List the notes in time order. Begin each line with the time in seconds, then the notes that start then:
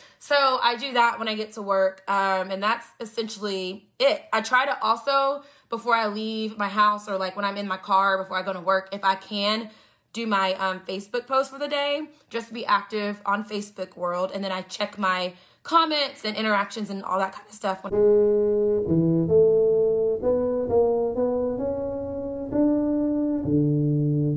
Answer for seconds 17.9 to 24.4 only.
17.90 G#3
18.87 E3
19.27 A3
20.22 B3
20.69 A#3
21.15 B3
21.58 C#4
22.51 D4
23.44 D3